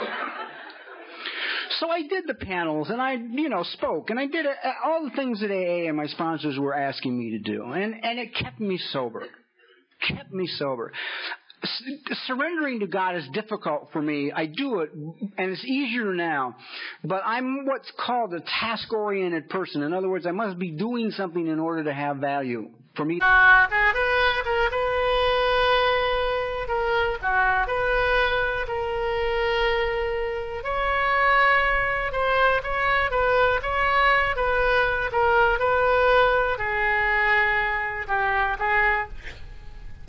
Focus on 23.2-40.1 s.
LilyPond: \new Staff \with { instrumentName = "oboe" } { \time 4/4 \tempo 4 = 121 fis'4 gis'8 b'4 ais'8 b'4~ | b'2. ais'4 | fis'4 b'2 ais'4~ | ais'2. cis''4~ |
cis''2 c''4 cis''4 | b'4 cis''4. b'4. | ais'4 b'2 gis'4~ | gis'2 g'4 gis'4 | }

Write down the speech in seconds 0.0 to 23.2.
So I did the panels and I, you know, spoke and I did uh, all the things that AA and my sponsors were asking me to do. And, and it kept me sober. Kept me sober. Surrendering to God is difficult for me. I do it, and it's easier now. But I'm what's called a task oriented person. In other words, I must be doing something in order to have value, for me